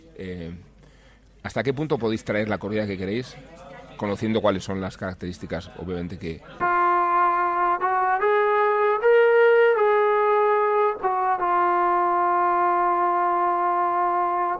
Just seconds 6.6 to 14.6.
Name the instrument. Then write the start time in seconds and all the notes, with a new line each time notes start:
trombone
6.60 F4
7.80 F#4
8.20 G#4
9.01 A#4
9.76 G#4
11.02 F#4
11.39 F4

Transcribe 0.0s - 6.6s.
Eh, ¿Hasta qué punto podéis traer la corrida que queréis conociendo cuáles son las características, obviamente, que,